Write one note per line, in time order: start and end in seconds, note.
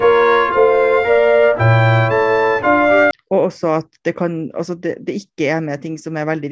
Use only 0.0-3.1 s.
0.00 0.52 A#3
0.00 1.03 F4
0.00 0.51 A#4
0.00 0.51 C#5
0.51 1.05 A3
0.51 1.05 C5
0.51 1.56 F5
1.03 1.57 A#3
1.03 1.55 A#4
1.03 1.58 D5
1.56 2.08 A#2
1.56 2.60 E4
1.56 2.63 C#5
1.56 2.09 G5
2.08 2.61 A3
2.08 2.62 A5
2.62 3.11 D4
2.62 2.88 F4
2.62 3.11 D5
2.62 3.11 F5
2.89 3.11 G4